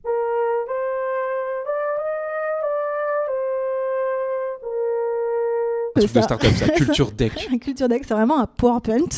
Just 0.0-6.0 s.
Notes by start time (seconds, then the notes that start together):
0.04 A#4
0.67 C5
1.65 D5
1.98 D#5
2.62 D5
3.27 C5
4.62 A#4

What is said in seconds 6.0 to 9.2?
Un truc de startup, ça. Culture deck. culture deck, c'est vraiment un PowerPoint.